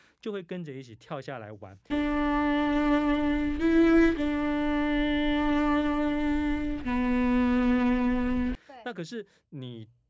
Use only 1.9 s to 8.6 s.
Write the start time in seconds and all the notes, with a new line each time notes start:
1.90 D4
3.59 E4
4.16 D4
6.84 B3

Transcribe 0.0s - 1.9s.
就会跟着一起跳下来玩。